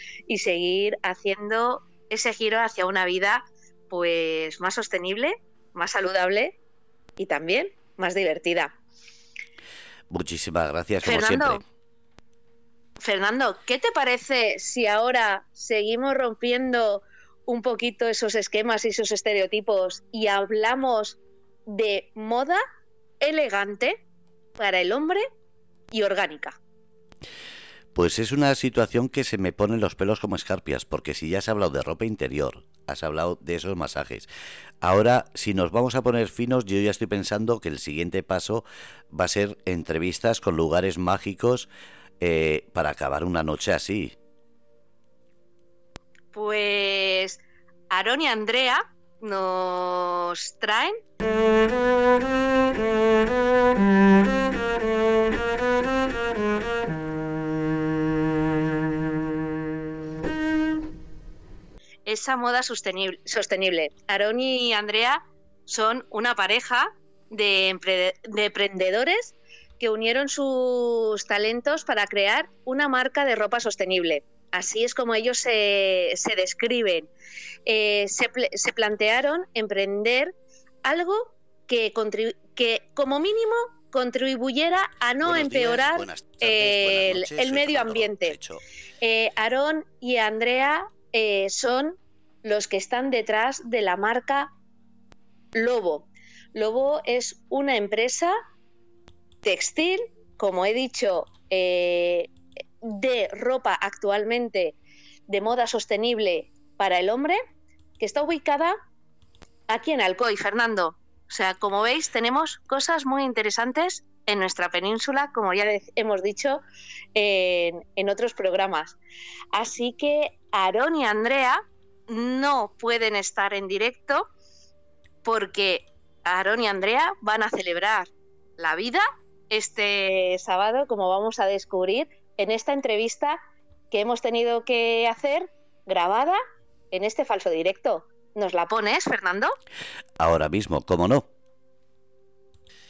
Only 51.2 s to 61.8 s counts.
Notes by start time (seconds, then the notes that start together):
51.20 A3
51.69 B3
52.21 C4
52.76 A3
53.27 B3
53.76 G3
54.25 C4
54.55 A#3
54.80 A3
55.35 A#3
55.58 B3
55.84 C4
56.11 A#3
56.35 G#3
56.61 A#3
56.87 D#3
60.26 D#4